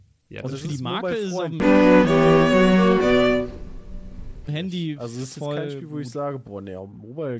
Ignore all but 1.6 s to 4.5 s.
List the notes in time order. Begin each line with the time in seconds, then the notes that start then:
1.60 G3 B3 D4 B4
1.83 F#3
2.05 E3 G4 C#5
2.51 F#3 F#4
2.77 A#3
3.00 B2 B3 D5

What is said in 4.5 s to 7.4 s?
Handy Also es ist voll kein Spiel, wo ich sage, boah, nee, auf dem Mobile